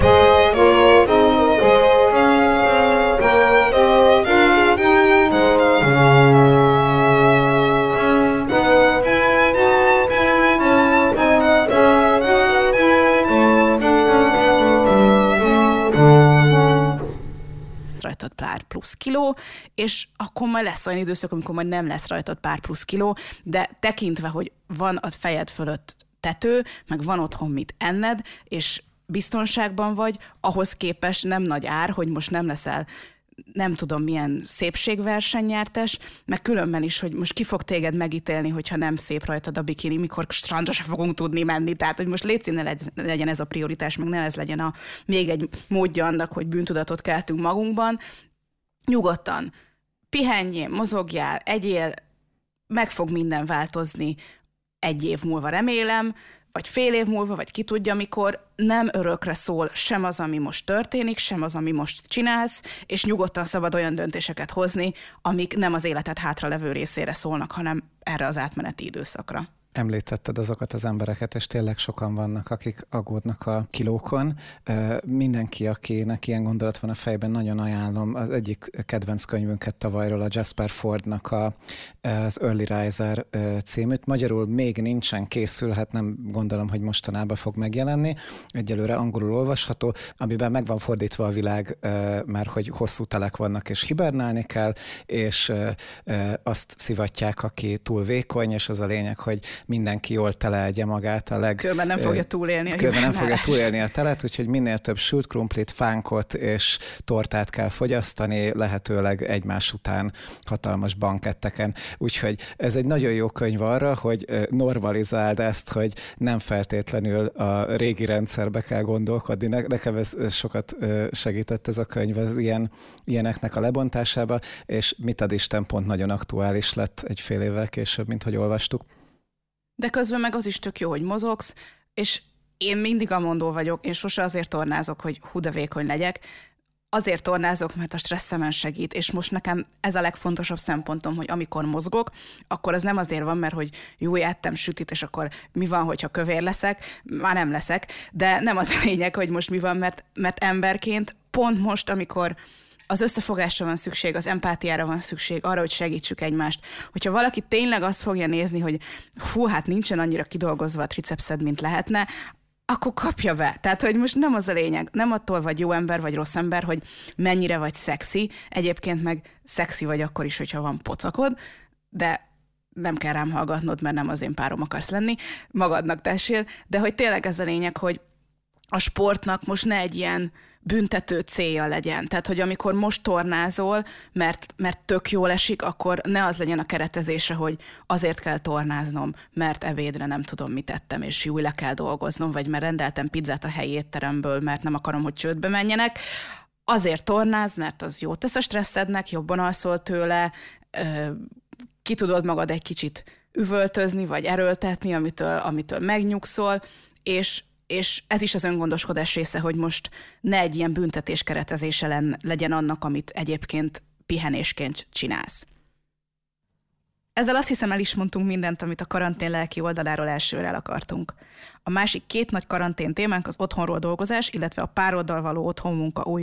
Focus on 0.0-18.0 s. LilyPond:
<<
  \new Staff \with { instrumentName = "violin" } { \time 4/4 \tempo 4 = 113 dis''4 cis''4 dis''2 | f''2 g''4 dis''4 | f''4 g''4 fis''8 f''4. | e''1 |
fis''4 gis''4 a''4 gis''4 | a''4 gis''8 fis''8 e''4 fis''4 | gis''4 a''4 fis''2 | e''2 fis''2 | }
  \new Staff \with { instrumentName = "horn" } { \time 4/4 c''4 ais'4 gis'8 ais'8 c''4 | cis''2. c''4 | ais'8 gis'8 g'4 c''4 gis'4~ | gis'1 |
b'1 | cis''4 dis''4 cis''4. b'8~ | b'4 cis''4 a'4 b'4~ | b'4 a'2. | }
  \new Staff \with { instrumentName = "saxophone" } { \time 4/4 gis'4 f'4 dis'4 gis'4~ | gis'2 ais'4 g'4 | f'4 dis'2 cis'4~ | cis'1 |
dis'4 e'4 fis'4 e'4~ | e'4 dis'4 gis'4 fis'4 | e'2 d'2~ | d'4 cis'4 d'4 cis'4 | }
  \new Staff \with { instrumentName = "double bass" } { \time 4/4 gis4 ais4 c'4 gis4 | cis'4 c'4 ais4 c'4 | d'4 dis'4 gis4 cis4~ | cis2. cis'4 |
b4 e'4 dis'4 e'4 | cis'4 c'4 cis'4 dis'4 | e'4 a4 d'8 cis'8 b8 a8 | g4 a4 d2 | }
>>